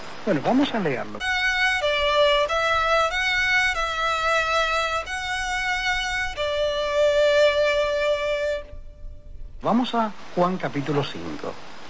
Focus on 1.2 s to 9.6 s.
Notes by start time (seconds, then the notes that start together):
1.20 F#5
1.81 D5
2.48 E5
3.10 F#5
3.74 E5
5.06 F#5
6.36 D5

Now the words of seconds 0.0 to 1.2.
Bueno, vamos a leerlo.